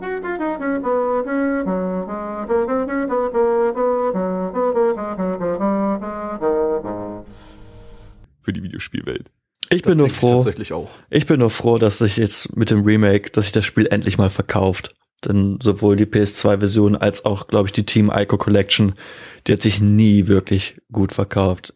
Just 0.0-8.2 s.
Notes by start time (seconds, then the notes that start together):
0.00 F#4
0.22 F4
0.38 D#4
0.58 C#4
0.82 B3
1.24 C#4
1.65 F#3
2.06 G#3
2.48 A#3
2.66 C4
2.86 C#4
3.08 B3
3.33 A#3
3.74 B3
4.13 F#3
4.52 B3
4.73 A#3
4.95 G#3
5.16 F#3
5.39 F3
5.58 G3
6.00 G#3
6.39 D#3
6.83 G#2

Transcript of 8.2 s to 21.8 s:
für die Videospielwelt. Ich bin Das nur denke ich froh. tatsächlich auch. Ich bin nur froh, dass sich jetzt mit dem Remake, dass sich das Spiel endlich mal verkauft. Denn sowohl die PS2-Version als auch, glaube ich, die Team Ico Collection, die hat sich nie wirklich gut verkauft.